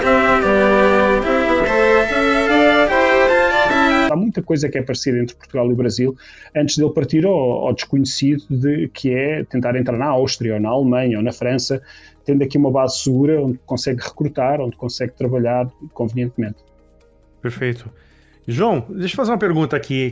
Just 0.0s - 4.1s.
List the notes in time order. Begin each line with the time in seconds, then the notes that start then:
0.00 C4 G4 E5
0.41 G3 B3 D5
1.22 C4 E4 E5
1.46 B3
1.65 A3 A4 C5
2.08 C#4 E5
2.46 D4 D5 F5
2.87 E4 G4 C5 G5
3.28 F4 A5
3.50 D5
3.68 C#4 E4 E5
3.90 G5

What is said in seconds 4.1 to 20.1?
Há muita coisa que é parecida entre Portugal e Brasil, antes dele partir ao, ao desconhecido, de, que é tentar entrar na Áustria, ou na Alemanha, ou na França, tendo aqui uma base segura, onde consegue recrutar, onde consegue trabalhar convenientemente. Perfeito. João, deixa eu fazer uma pergunta aqui.